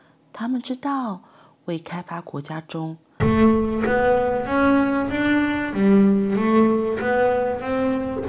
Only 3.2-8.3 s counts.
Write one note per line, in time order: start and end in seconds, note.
3.20 3.83 A3
3.85 4.46 B3
4.46 5.09 C#4
5.10 5.73 D4
5.73 6.36 G3
6.36 6.99 A3
7.00 7.60 B3
7.60 8.24 C4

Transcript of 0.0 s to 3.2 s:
他们知道，未开发国家中